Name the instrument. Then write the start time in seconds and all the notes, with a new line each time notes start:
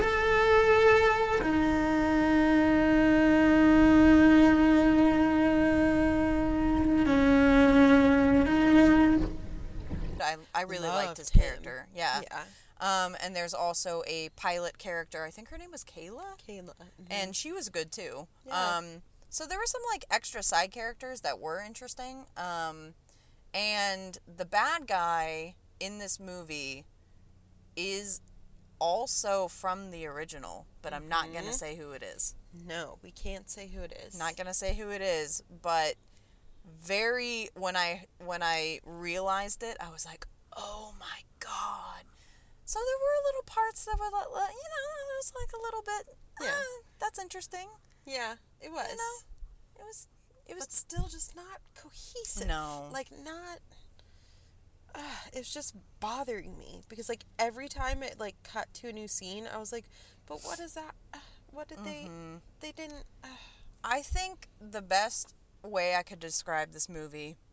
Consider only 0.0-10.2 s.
cello
0.00 A4
1.41 D#4
7.06 C#4
8.46 D#4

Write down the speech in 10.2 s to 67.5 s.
I I really Loved liked his him. character. Yeah. Yeah. Um, and there's also a pilot character. I think her name was Kayla, Kayla. mhm. and she was good too. Yeah. Um, so there were some like extra side characters that were interesting. Um, and the bad guy in this movie is also from the original, but I'm not gonna Mhm. say who it is. no, we can't say who it is. Not gonna say who it is, but very when I when I realized it, I was like, oh my god. So there were little parts that were, like, you know, it was like a little bit. Yeah. "Ah, that's interesting. Yeah, it was. You know, It was. It was. but still just not cohesive. No. Like not uh, it was just bothering me because like every time it like cut to a new scene, I was like, "But what is that? Uh, what did Mhm. they they didn't uh, I think the best way I could describe this movie